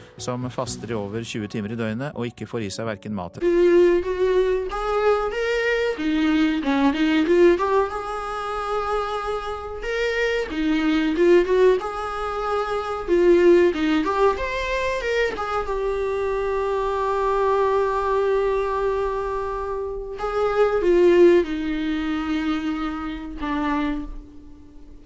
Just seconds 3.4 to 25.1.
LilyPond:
\new Staff \with { instrumentName = "viola" } { \time 4/4 \tempo 4 = 93 f'4 fis'4 gis'4 ais'4 | dis'4 cis'8 dis'8 f'8 g'8 gis'4~ | gis'2 ais'4 dis'4 | f'8 fis'8 gis'2 f'4 |
dis'8 g'8 c''4 ais'8 gis'8 g'4~ | g'1~ | g'2 gis'4 f'4 | dis'2. d'4 | }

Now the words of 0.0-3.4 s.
som faster i over 20 timer i døgnet og ikke får i seg verken mat